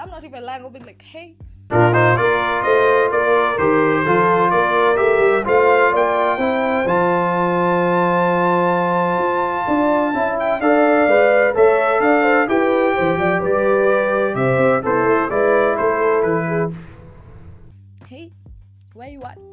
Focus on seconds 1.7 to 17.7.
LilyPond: <<
  \new Staff \with { instrumentName = "trumpet" } { \time 4/4 \tempo 4 = 128 ais'8 c''8 d''4 dis''4 d''4 | c''2 d''4 e''4 | f''4 g''2 a''4~ | a''1~ |
a''2~ a''8 g''8 f''4~ | f''4 e''4 f''4 g''4~ | g''4 d''2 e''4 | c''4 d''4 c''4 b'4 | }
  \new Staff \with { instrumentName = "horn" } { \time 4/4 f'4 ais'4 c''4 ais'4~ | ais'4 a'4 ais'2 | c''4 d''4 c''2~ | c''1~ |
c''4 d''4 e''4 d''4~ | d''4 cis''4 d''8 c''8 b'4 | c''8 d''8 b'2 c''4 | e'4 b'4 a'4. gis'8 | }
  \new Staff \with { instrumentName = "trombone" } { \time 4/4 d'8 dis'8 f'2. | g'4 f'2 g'4 | f'2 e'4 f'4~ | f'1~ |
f'2 e'4 a'4 | b'4 a'2 g'4~ | g'1 | a'4 e'2. | }
  \new Staff \with { instrumentName = "tuba" } { \time 4/4 ais,4 ais4 a4 ais4 | dis4 f4 ais4 a8 g8 | a4 ais4 c'4 f4~ | f1 |
f'4 d'4 cis'4 d'4 | gis4 a4 d'4 e'4 | e8 f8 g2 c8 c'8 | b8 a8 gis4 a4 e4 | }
>>